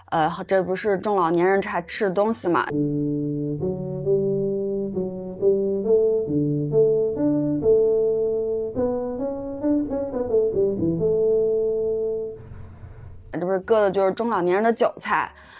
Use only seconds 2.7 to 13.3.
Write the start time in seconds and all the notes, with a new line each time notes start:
2.70 D3
3.60 F#3
4.04 G3
4.94 F#3
5.40 G3
5.84 A3
6.27 D3
6.71 A3
7.16 D4
7.61 A3
8.75 B3
9.18 C#4
9.61 D4
9.89 C#4
10.12 B3
10.29 A3
10.54 G3
10.78 E3
10.99 A3